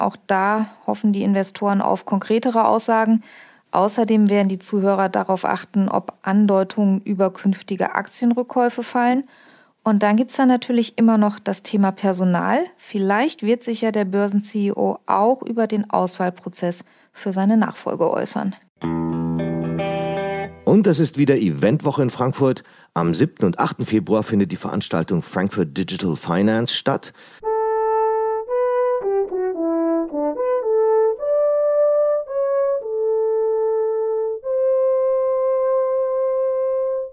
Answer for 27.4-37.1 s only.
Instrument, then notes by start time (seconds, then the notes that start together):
horn
27.43 A4
28.47 B4
29.01 G4
29.31 F#4
29.54 E4
30.11 D4
30.35 B4
30.62 A4
31.18 D5
32.26 C#5
32.81 A4
34.42 C5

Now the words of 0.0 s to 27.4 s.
Auch da hoffen die Investoren auf konkretere Aussagen. Außerdem werden die Zuhörer darauf achten, ob Andeutungen über künftige Aktienrückkäufe fallen. Und dann gibt es da natürlich immer noch das Thema Personal. Vielleicht wird sich ja der Börsen-CEO auch über den Auswahlprozess für seine Nachfolge äußern. Und es ist wieder Eventwoche in Frankfurt. Am 7. und 8. Februar findet die Veranstaltung Frankfurt Digital Finance statt.